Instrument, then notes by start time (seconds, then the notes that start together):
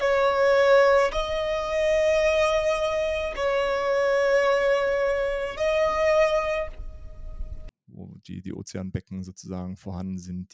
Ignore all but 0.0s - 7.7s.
violin
0.00 C#5
1.11 D#5
3.36 C#5
5.56 D#5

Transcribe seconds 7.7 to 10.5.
wo die, die Ozeanbecken sozusagen vorhanden sind.